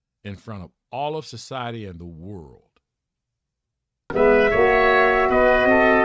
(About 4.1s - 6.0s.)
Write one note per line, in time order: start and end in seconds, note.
4.10 4.52 G#3
4.10 4.49 B3
4.10 4.50 B4
4.10 5.31 E5
4.50 5.29 A#3
4.50 6.04 F#4
4.50 5.28 C#5
5.29 5.64 B3
5.29 5.68 B4
5.29 6.04 D#5
5.64 6.03 C4
5.64 6.04 A4